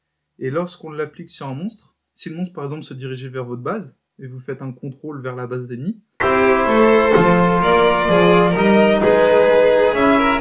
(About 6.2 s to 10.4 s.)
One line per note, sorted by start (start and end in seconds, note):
6.20 6.66 C4
6.20 7.13 E4
6.20 6.67 G4
6.20 7.61 C5
6.66 7.13 A3
6.66 7.60 A4
7.13 7.62 F3
7.13 8.53 F4
7.60 8.08 A#3
7.60 8.07 A#4
7.60 8.56 D5
8.08 8.54 F3
8.08 8.50 G#4
8.50 9.01 G3
8.50 9.96 D#4
8.50 8.97 A#4
8.57 9.02 D#5
9.02 9.93 G#3
9.02 10.18 G#4
9.02 9.94 B4
9.93 10.40 C#4
9.93 10.41 E4
9.93 10.41 E5
10.18 10.41 A#4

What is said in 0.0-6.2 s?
Et lorsqu'on l'applique sur un monstre, si le monstre par exemple se dirigeait vers votre base, et vous faites un contrôle vers la base d'ennemis,